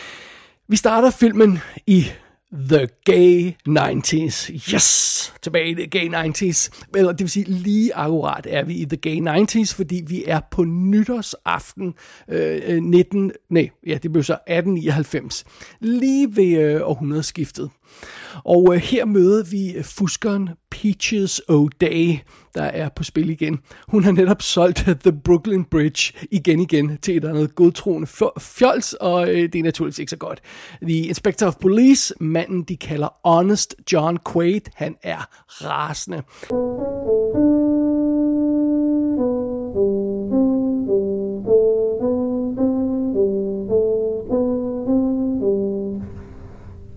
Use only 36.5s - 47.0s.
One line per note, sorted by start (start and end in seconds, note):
36.50 36.77 B3
36.77 37.05 C#4
37.05 37.33 A3
37.34 39.17 D4
39.17 39.74 B3
39.74 40.30 G3
40.30 40.87 C4
40.87 41.43 G3
41.46 41.99 A3
41.99 42.56 B3
42.57 43.13 C4
43.13 43.68 G3
43.68 44.25 A3
44.29 44.86 B3
44.86 45.40 C4
45.40 45.97 G3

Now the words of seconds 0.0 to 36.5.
Vi starter filmen i The Gay 90s. Yes! Tilbage i The Gay 90s. Eller det vil sige, lige akkurat er vi i The Gay 90s, fordi vi er på nytårsaften øh, øh 19... Nej, ja, det blev så 1899. Lige ved øh, århundredeskiftet. Og øh, her møder vi øh, fuskeren Peaches O'Day, der er på spil igen. Hun har netop solgt øh, The Brooklyn Bridge igen igen til et eller andet godtroende fjols, og øh, det er naturligvis ikke så godt. The Inspector of Police, manden de kalder Honest John Quaid, han er rasende.